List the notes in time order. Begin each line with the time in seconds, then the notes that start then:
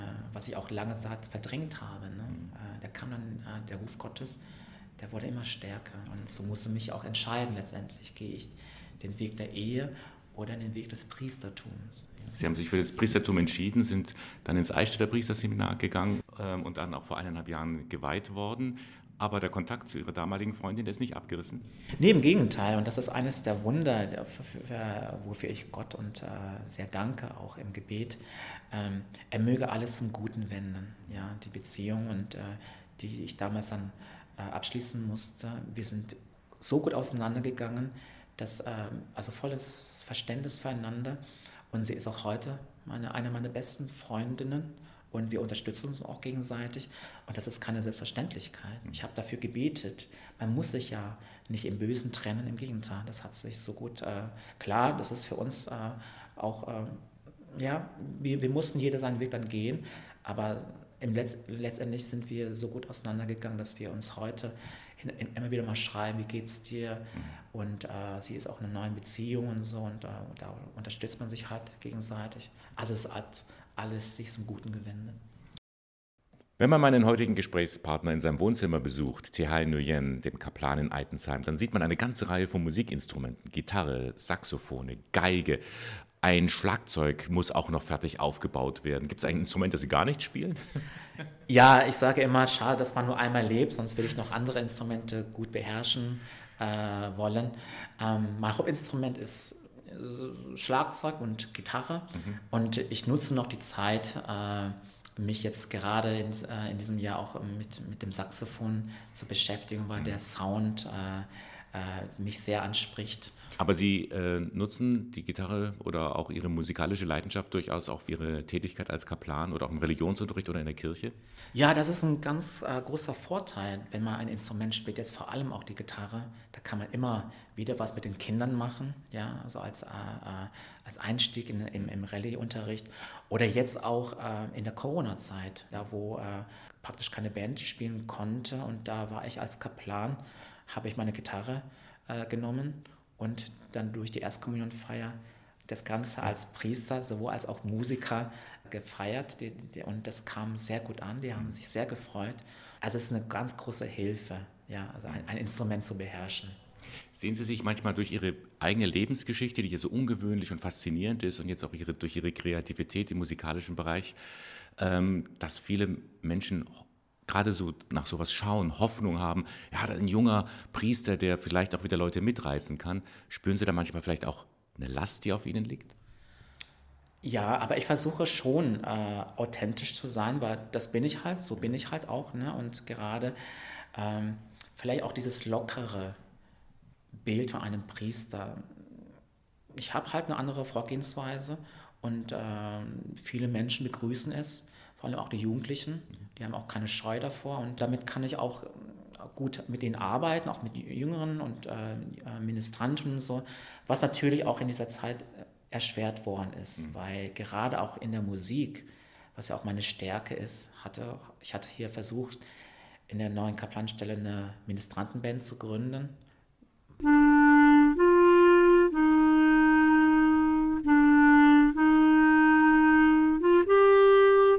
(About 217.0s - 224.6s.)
217.00 D4
217.95 F4
218.90 D#4
220.84 D4
221.73 D#4
223.40 F4
223.66 G4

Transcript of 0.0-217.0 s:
was ich auch lange Zeit verdrängt habe, ne? Mhm. äh, da kam dann äh, der Ruf Gottes, der wurde immer stärker. Und so musste mich auch entscheiden letztendlich, gehe ich den Weg der Ehe oder den Weg des Priestertums. Sie haben sich für das Priestertum entschieden, sind dann ins Eichstätter Priesterseminar gegangen und dann auch vor eineinhalb Jahren geweiht worden. Aber der Kontakt zu Ihrer damaligen Freundin, der ist nicht abgerissen? Nee, im Gegenteil. Und das ist eines der Wunder, wofür ich Gott und äh, sehr danke, auch im Gebet. Ähm, er möge alles zum Guten wenden. Ja, die Beziehung und äh, die ich damals dann äh, abschließen musste. Wir sind so gut auseinandergegangen, dass ähm, also volles Verständnis füreinander. Und sie ist auch heute meine, eine meiner besten Freundinnen und wir unterstützen uns auch gegenseitig. Und das ist keine Selbstverständlichkeit. Ich habe dafür gebetet. Man muss sich ja nicht im Bösen trennen, im Gegenteil. Das hat sich so gut, äh, klar, das ist für uns äh, auch, äh, ja, wir, wir mussten jeder seinen Weg dann gehen, aber im Letz letztendlich sind wir so gut auseinandergegangen, dass wir uns heute in, in, immer wieder mal schreiben, wie geht's dir? Mhm. Und äh, sie ist auch in einer neuen Beziehung und so und, äh, und da unterstützt man sich halt gegenseitig. Also es hat alles sich zum Guten gewendet. Wenn man meinen heutigen Gesprächspartner in seinem Wohnzimmer besucht, Tehai Nguyen, dem Kaplan in Eitensheim, dann sieht man eine ganze Reihe von Musikinstrumenten, Gitarre, Saxophone, Geige, ein Schlagzeug muss auch noch fertig aufgebaut werden. Gibt es ein Instrument, das Sie gar nicht spielen? Ja, ich sage immer, schade, dass man nur einmal lebt, sonst will ich noch andere Instrumente gut beherrschen äh, wollen. Ähm, mein Hauptinstrument ist Schlagzeug und Gitarre mhm. und ich nutze noch die Zeit, äh, mich jetzt gerade in, äh, in, diesem Jahr auch mit, mit dem Saxophon zu beschäftigen, weil mhm. der Sound äh, äh, mich sehr anspricht. Aber Sie äh, nutzen die Gitarre oder auch Ihre musikalische Leidenschaft durchaus auch für Ihre Tätigkeit als Kaplan oder auch im Religionsunterricht oder in der Kirche? Ja, das ist ein ganz äh, großer Vorteil, wenn man ein Instrument spielt, jetzt vor allem auch die Gitarre. Da kann man immer wieder was mit den Kindern machen, ja, also als, äh, äh als Einstieg in, im, im Rallye-Unterricht. Oder jetzt auch äh, in der Corona-Zeit, ja, wo äh, praktisch keine Band spielen konnte und da war ich als Kaplan habe ich meine Gitarre genommen und dann durch die Erstkommunionfeier das Ganze als Priester sowohl als auch Musiker gefeiert und das kam sehr gut an, die haben sich sehr gefreut. Also es ist eine ganz große Hilfe, ja, also ein, ein Instrument zu beherrschen. Sehen Sie sich manchmal durch Ihre eigene Lebensgeschichte, die ja so ungewöhnlich und faszinierend ist und jetzt auch ihre, durch Ihre Kreativität im musikalischen Bereich, ähm, dass viele Menschen gerade so nach sowas schauen, Hoffnung haben, ja, ein junger Priester, der vielleicht auch wieder Leute mitreißen kann. Spüren Sie da manchmal vielleicht auch eine Last, die auf Ihnen liegt? Ja, aber ich versuche schon äh, authentisch zu sein, weil das bin ich halt, so bin ich halt auch. Ne? Und gerade ähm, vielleicht auch dieses lockere Bild von einem Priester. Ich habe halt eine andere Vorgehensweise und äh, viele Menschen begrüßen es vor allem auch die Jugendlichen, die haben auch keine Scheu davor. Und damit kann ich auch äh, gut mit denen arbeiten, auch mit Jüngeren und äh, äh, Ministranten und so, was natürlich auch in dieser Zeit äh, erschwert worden ist, mhm. weil gerade auch in der Musik, was ja auch meine Stärke ist, hatte, ich hatte hier versucht, in der neuen Kaplanstelle eine Ministrantenband zu gründen